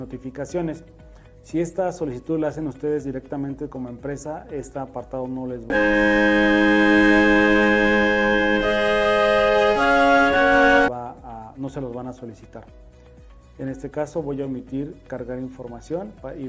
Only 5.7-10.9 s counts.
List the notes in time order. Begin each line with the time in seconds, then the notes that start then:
5.70 G#3 D#4 C5 G#5
8.60 G#4 D#5
9.75 C#4 C#5 F5
10.32 A#3 C#4 F#5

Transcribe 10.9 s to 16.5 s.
va a, no se los van a solicitar. En este caso voy a omitir cargar información y